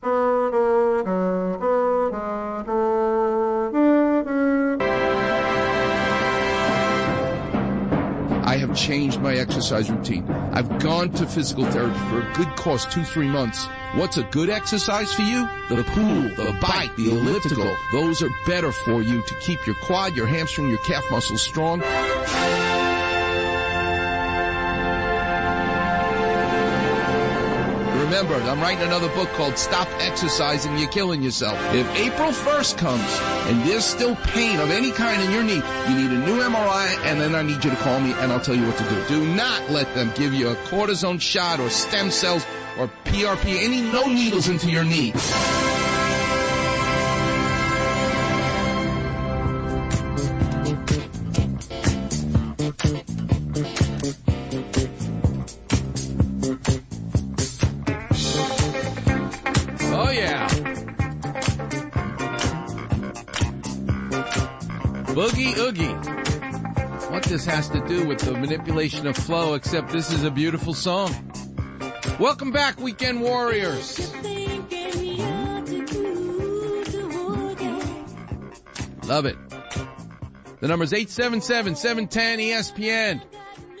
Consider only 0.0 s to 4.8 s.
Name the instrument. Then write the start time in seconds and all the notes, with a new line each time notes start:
bassoon
0.02 B3
0.51 A#3
1.05 F#3
1.59 B3
2.10 G#3
2.66 A3
3.71 D4
4.24 C#4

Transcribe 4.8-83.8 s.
Changed my exercise routine. I've gone to physical therapy for a good cause, two, three months. What's a good exercise for you? The pool, the bike, the elliptical. Those are better for you to keep your quad, your hamstring, your calf muscles strong. Remember, I'm writing another book called Stop Exercising, You're Killing Yourself. If April 1st comes and there's still pain of any kind in your knee, you need a new MRI and then I need you to call me and I'll tell you what to do. Do not let them give you a cortisone shot or stem cells or PRP, any no needles into your knee. Boogie What this has to do with the manipulation of flow, except this is a beautiful song. Welcome back, Weekend Warriors. Love it. The number's 877-710-ESPN.